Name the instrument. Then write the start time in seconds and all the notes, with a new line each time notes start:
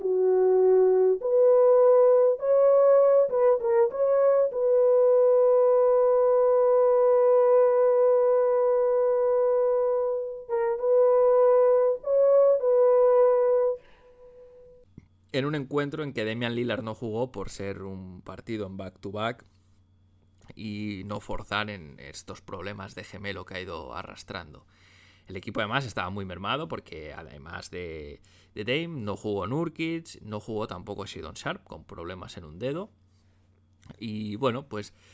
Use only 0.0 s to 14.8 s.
horn
0.00 F#4
1.21 B4
2.39 C#5
3.29 B4
3.60 A#4
3.90 C#5
4.51 B4
10.48 A#4
10.79 B4
12.03 C#5
12.59 B4